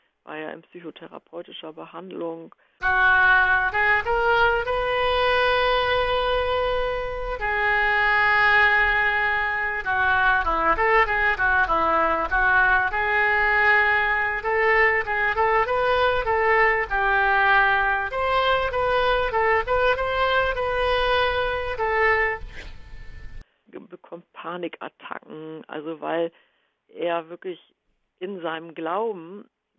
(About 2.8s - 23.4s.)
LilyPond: \new Staff \with { instrumentName = "oboe" } { \time 4/4 \tempo 4 = 98 fis'4. gis'8 ais'4 b'4~ | b'2.~ b'8 gis'8~ | gis'2.~ gis'8 fis'8~ | fis'8 e'8 a'8 gis'8 fis'8 e'4 fis'8~ |
fis'8 gis'2~ gis'8 a'4 | gis'8 a'8 b'4 a'4 g'4~ | g'4 c''4 b'4 a'8 b'8 | c''4 b'2 a'4 | }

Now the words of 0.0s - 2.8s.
war er in psychotherapeutischer Behandlung,